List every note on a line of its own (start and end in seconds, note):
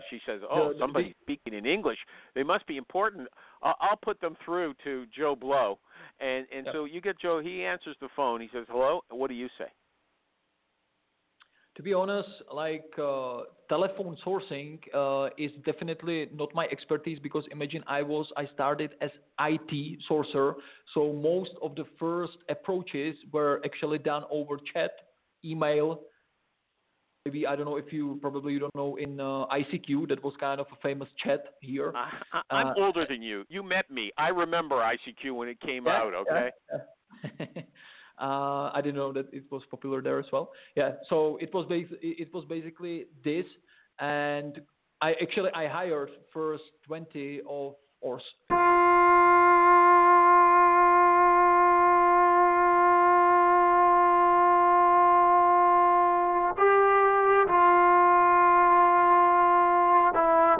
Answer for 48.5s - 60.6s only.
48.50 56.55 F4
56.57 57.47 G4
57.48 60.14 F4
60.14 60.59 E4